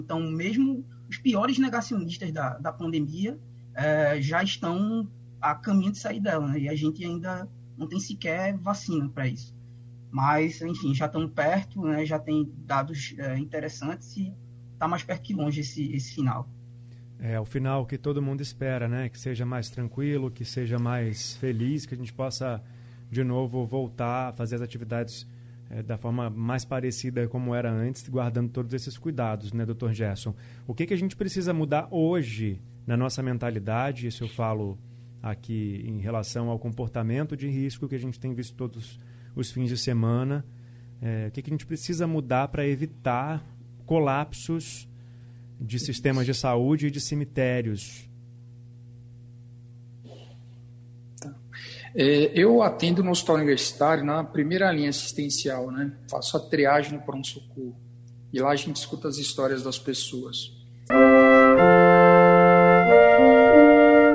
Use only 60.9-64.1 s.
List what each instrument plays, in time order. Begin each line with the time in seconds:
60.90 tuba C4, trombone G4, horn C5, trumpet E5
61.57 tuba F3, trombone A4, trumpet F5
62.85 tuba A#3, trombone A#4, horn D5
63.17 tuba C4
63.52 tuba D4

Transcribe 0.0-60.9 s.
Então, mesmo os piores negacionistas da, da pandemia é, já estão a caminho de sair dela, né? e a gente ainda não tem sequer vacina para isso. Mas, enfim, já estamos perto, né? já tem dados é, interessantes e está mais perto que longe esse, esse final. É, o final que todo mundo espera, né? Que seja mais tranquilo, que seja mais feliz, que a gente possa de novo voltar a fazer as atividades é, da forma mais parecida como era antes, guardando todos esses cuidados, né, doutor Gerson? O que, que a gente precisa mudar hoje na nossa mentalidade? Isso eu falo aqui em relação ao comportamento de risco que a gente tem visto todos os fins de semana. É, o que, que a gente precisa mudar para evitar colapsos de sistemas de saúde e de cemitérios? É, eu atendo no hospital universitário na primeira linha assistencial, né? Faço a triagem no pronto-socorro. E lá a gente escuta as histórias das pessoas.